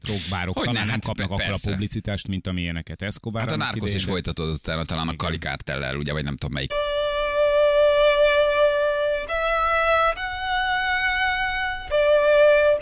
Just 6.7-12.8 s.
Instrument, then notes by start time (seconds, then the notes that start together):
violin
6.70 D5
9.28 E5
10.16 F#5
11.90 D5